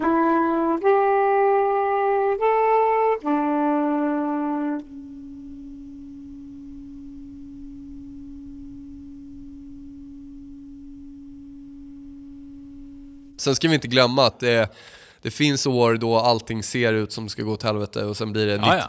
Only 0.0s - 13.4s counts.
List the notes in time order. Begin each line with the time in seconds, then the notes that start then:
0.00 E4
0.80 G4
2.37 A4
3.21 D4
4.81 C#4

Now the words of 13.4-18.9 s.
Sen ska vi inte glömma att det, det finns år då allting ser ut som ska gå åt helvete och sen blir det Ja, ja.